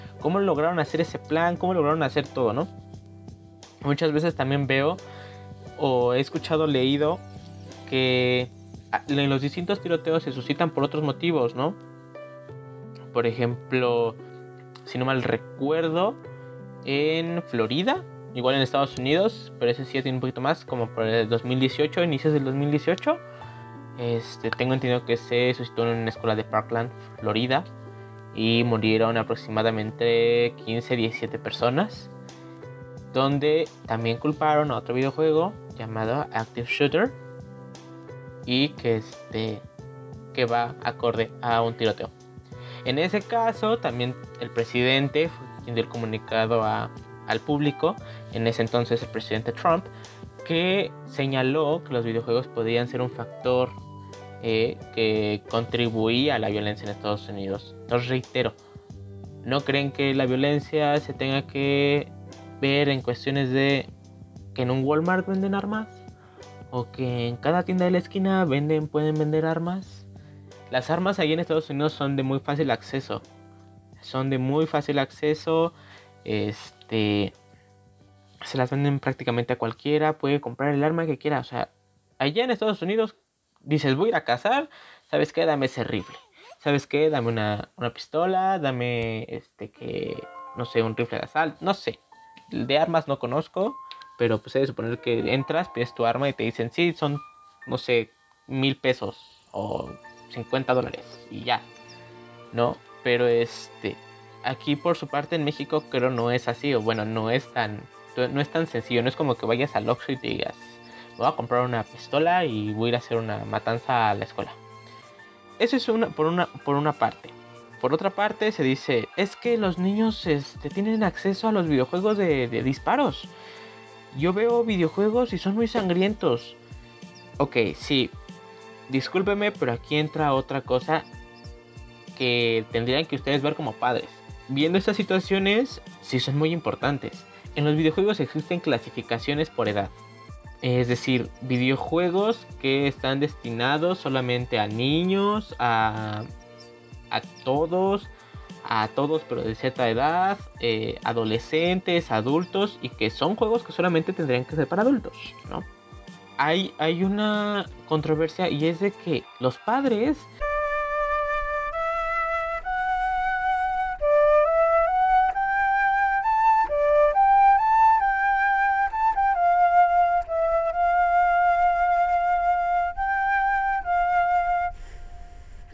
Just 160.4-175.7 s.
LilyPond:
\new Staff \with { instrumentName = "flute" } { \time 4/4 \tempo 4 = 134 d''2. e''4~ | e''4 fis''2. | d''4 e''4 fis''4 g''4~ | g''4 a''4 d''4 g''4 |
a''4 g''2 a''8 g''8 | f''2 e''4 f''4~ | f''1 | g''2 f''2 | }